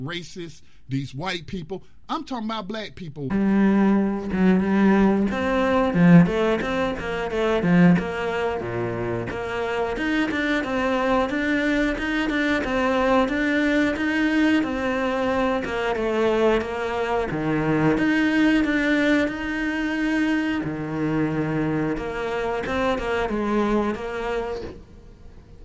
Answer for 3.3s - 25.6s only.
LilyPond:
\new Staff \with { instrumentName = "cello" } { \time 4/4 \tempo 4 = 90 g4. fis8 g4 c'4 | f8 a8 c'8 ais8 a8 f8 ais4 | ais,4 ais4 dis'8 d'8 c'4 | d'4 dis'8 d'8 c'4 d'4 |
dis'4 c'4. ais8 a4 | ais4 dis4 dis'4 d'4 | dis'2 dis2 | ais4 c'8 ais8 gis4 ais4 | }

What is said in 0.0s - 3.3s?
racists, these white people. I'm talking about black people